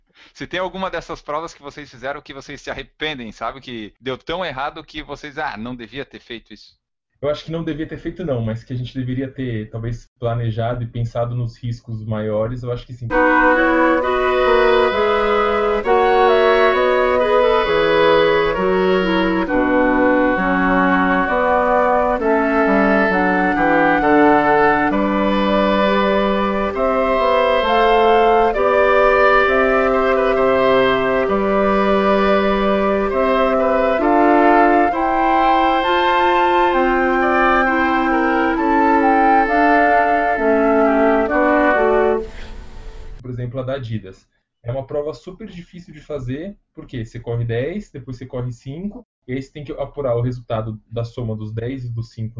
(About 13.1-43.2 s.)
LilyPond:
<<
  \new Staff \with { instrumentName = "flute" } { \time 4/4 \tempo 4 = 66 b'8 cis''8 dis''4 e''4 fis''8 e''8 | dis''4 cis''2 b'4 | cis''4 d''4 e''4 fis''4~ | fis''4 d''2 e''4 |
f''4 d''4 e''2 | d''2 e''4 f''4 | g''4 a''4 g''2 | a''8 g''8 f''4 e''4 d''4 | }
  \new Staff \with { instrumentName = "oboe" } { \time 4/4 fis'4 b'2 cis''4~ | cis''8 b'4. ais'4 fis'4~ | fis'2 a'4. g'8 | a'4 b'2 c''4~ |
c''4 d''4. c''16 b'16 c''4 | b'2 c''8 b'8 a'4 | c''2~ c''8 d''8 c''8 ais'8 | a'2~ a'8 g'8 fis'4 | }
  \new Staff \with { instrumentName = "clarinet" } { \time 4/4 dis'8 e'8 fis'4 gis'4 fis'4~ | fis'8 gis'16 a'16 gis'4 fis'8 e'8 d'4 | cis'4 b4 cis'4 d'4~ | d'2 g'2 |
a'4 g'2.~ | g'2. f'4 | e'4 f'2 e'4~ | e'4 d'4 cis'4 d'8 fis'8 | }
  \new Staff \with { instrumentName = "bassoon" } { \time 4/4 b4. ais8 gis4 ais4 | b4 e4 fis4 b,4 | fis4 b4 a8 g8 fis8 e8 | d4 g2 c'8 b8 |
a4 b4 c'4 c4 | g2 c'4 d'4 | e'4 f'4 c'2 | cis'4 d'4 a4 b8 a8 | }
>>